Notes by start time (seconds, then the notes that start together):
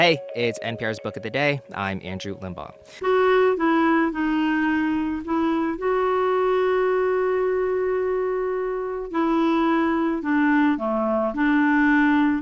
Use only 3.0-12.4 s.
3.02 F#4
3.56 E4
4.11 D#4
5.24 E4
5.78 F#4
9.11 E4
10.22 D4
10.78 A3
11.33 D4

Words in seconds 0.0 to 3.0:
Hey, it's NPR's Book of the Day. I'm Andrew Limbong.